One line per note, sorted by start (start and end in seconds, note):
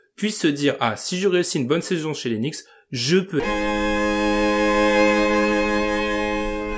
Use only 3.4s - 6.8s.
3.40 6.77 G#3
3.40 6.76 D#4
3.40 6.77 C5
3.40 6.77 G#5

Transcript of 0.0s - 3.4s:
puissent se dire ah, si je réussis une bonne saison chez les Knicks, je peux